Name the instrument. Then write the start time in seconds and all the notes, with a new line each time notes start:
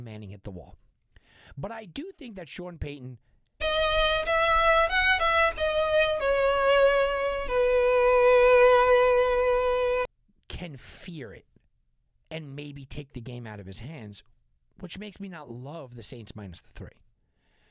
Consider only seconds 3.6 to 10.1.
violin
3.61 D#5
4.25 E5
4.89 F#5
5.19 E5
5.57 D#5
6.20 C#5
7.47 B4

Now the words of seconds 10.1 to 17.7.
can fear it and maybe take the game out of his hands, which makes me not love the Saints minus the three.